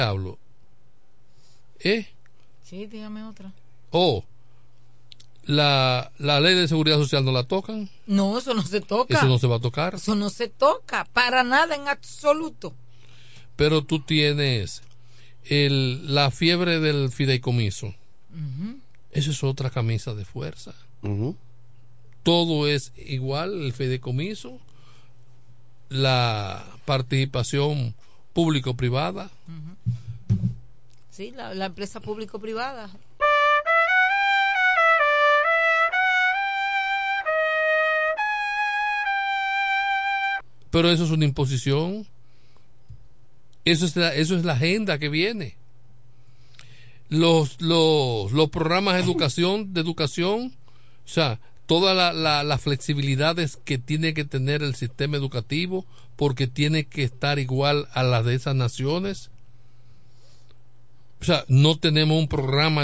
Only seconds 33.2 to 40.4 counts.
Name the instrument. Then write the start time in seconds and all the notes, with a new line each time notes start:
trumpet
33.20 D5
33.65 E5
33.87 F#5
34.09 G5
34.54 F#5
34.76 E5
34.99 D5
35.44 E5
35.91 F#5
36.33 G5
37.25 D#5
38.16 G#5
39.05 G5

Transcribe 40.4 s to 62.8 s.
pero eso es una imposición. Eso es la, eso es la agenda que viene. Los, los, los programas de educación, de educación, o sea, todas la- la- las flexibilidades que tiene que tener el sistema educativo, porque tiene que estar igual a las de esas naciones. O sea, no tenemos un programa